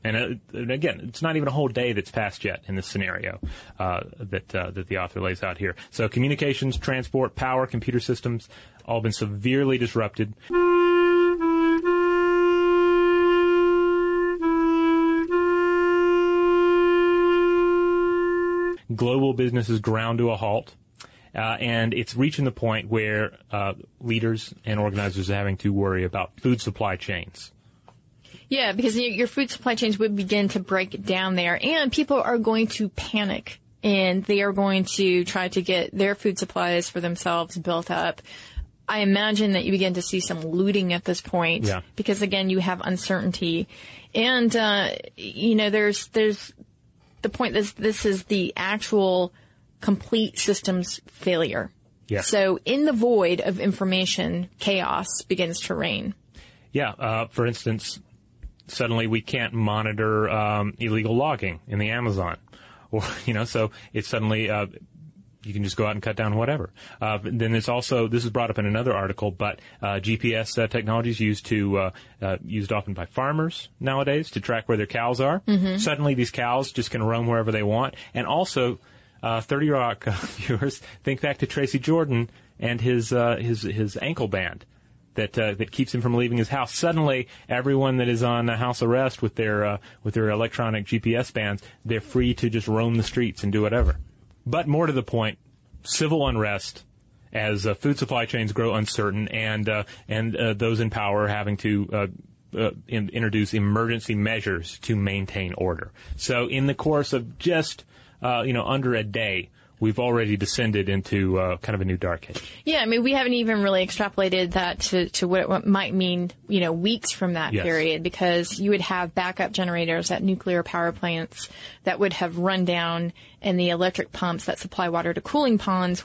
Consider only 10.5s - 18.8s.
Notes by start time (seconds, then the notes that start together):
10.50 F4
11.36 E4
11.82 F4
14.38 E4
15.27 F4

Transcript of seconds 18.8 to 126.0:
Global business is ground to a halt. Uh, and it's reaching the point where uh, leaders and organizers are having to worry about food supply chains. Yeah, because your, food supply chains would begin to break down there, and people are going to panic, and they are going to try to get their food supplies for themselves built up. I imagine that you begin to see some looting at this point, Yeah. because again, you have uncertainty, and uh, you know, there's there's the point that this is the actual complete systems failure. Yeah. So in the void of information, chaos begins to reign. Yeah, uh, for instance, suddenly we can't monitor um, illegal logging in the Amazon, or you know, so it's suddenly uh, you can just go out and cut down whatever. Uh, then there's also this is brought up in another article, but uh, GPS uh, technology is used to uh, uh, used often by farmers nowadays to track where their cows are. Suddenly, these cows just can roam wherever they want, and also. Uh, 30 Rock viewers, think back to Tracy Jordan and his uh, his his ankle band that uh, that keeps him from leaving his house. Suddenly, everyone that is on uh, house arrest with their uh, with their electronic GPS bands, they're free to just roam the streets and do whatever. But more to the point, civil unrest as uh, food supply chains grow uncertain and uh, and uh, those in power having to in, introduce emergency measures to maintain order. So, in the course of just uh, you know under a day, we've already descended into uh, kind of a new dark age. Yeah, I mean, we haven't even really extrapolated that to, to what it might mean, you know, weeks from that Yes. period, because you would have backup generators at nuclear power plants that would have run down, and the electric pumps that supply water to cooling ponds